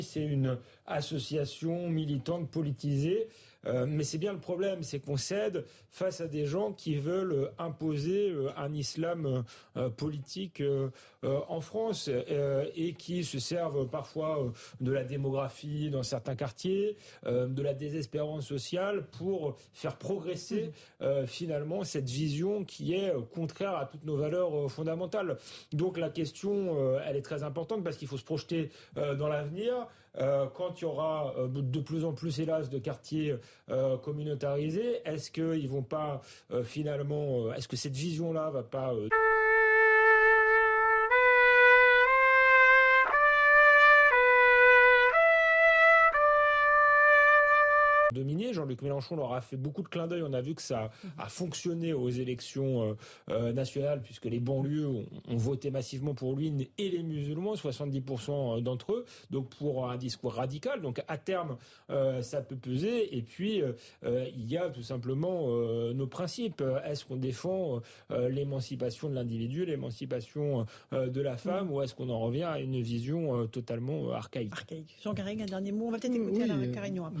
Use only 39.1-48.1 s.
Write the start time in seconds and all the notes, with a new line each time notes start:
39.10 A4
41.10 B4
42.05 C5
43.12 D5
44.10 B4
45.12 E5
46.13 D5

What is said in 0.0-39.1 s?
C'est une association militante politisée. Mais c'est bien le problème, c'est qu'on cède face à des gens qui veulent euh, imposer euh, un islam euh, politique en France et qui se servent parfois de la démographie dans certains quartiers, de la désespérance sociale pour faire progresser mmh. finalement cette vision qui est contraire à toutes nos valeurs fondamentales. Donc la question, elle est très importante parce qu'il faut se projeter dans l'avenir. Quand il y aura de plus en plus, hélas, de quartiers communautarisés, est-ce qu'ils vont pas euh, finalement, euh, est-ce que cette vision-là va pas euh,